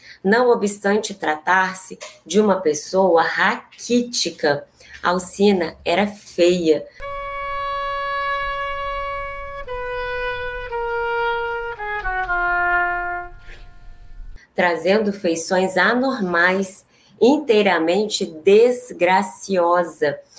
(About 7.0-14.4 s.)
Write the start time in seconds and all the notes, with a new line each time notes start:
7.00 C#5
9.67 B4
10.70 A#4
11.77 G#4
12.03 F#4
12.26 F4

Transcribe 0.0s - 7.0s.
Não obstante tratar-se de uma pessoa raquítica, Alcina era feia,